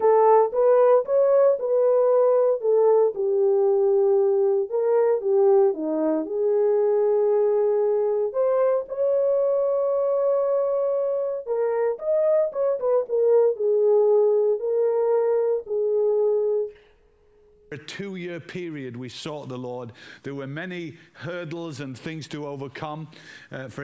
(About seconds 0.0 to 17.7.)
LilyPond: \new Staff \with { instrumentName = "horn" } { \time 4/4 \tempo 4 = 115 a'4 b'4 cis''4 b'4~ | b'4 a'4 g'2~ | g'4 ais'4 g'4 dis'4 | gis'1 |
c''4 cis''2.~ | cis''2 ais'4 dis''4 | cis''8 b'8 ais'4 gis'2 | ais'2 gis'2 | }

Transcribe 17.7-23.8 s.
a two year period, we sought the Lord. There were many hurdles and things to overcome. Uh, for